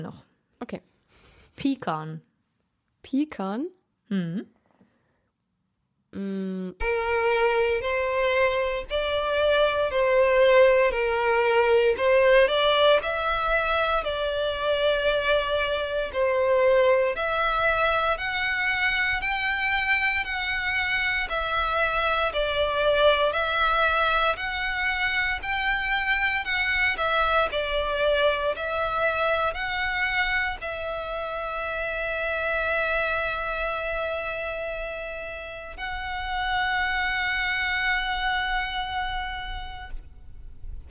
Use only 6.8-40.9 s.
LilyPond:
\new Staff \with { instrumentName = "violin" } { \time 4/4 \tempo 4 = 58 ais'4 c''4 d''4 c''4 | ais'4 c''8 d''8 e''4 d''4~ | d''4 c''4 e''4 fis''4 | g''4 fis''4 e''4 d''4 |
e''4 fis''4 g''4 fis''8 e''8 | d''4 e''4 fis''4 e''4~ | e''1 | fis''1 | }